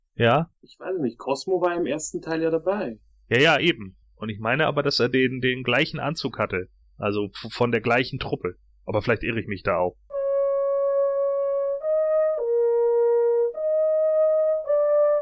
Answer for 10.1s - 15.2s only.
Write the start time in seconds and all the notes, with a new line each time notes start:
10.10 C#5
11.81 D#5
12.38 A#4
13.54 D#5
14.64 D5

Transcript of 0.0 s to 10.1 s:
Ja? Ich weiß nicht, Cosmo war im ersten Teil ja dabei. Ja, ja, eben. Und ich meine aber, dass er den, den gleichen Anzug hatte. Also von der gleichen Truppe. Aber vielleicht irre ich mich da auch.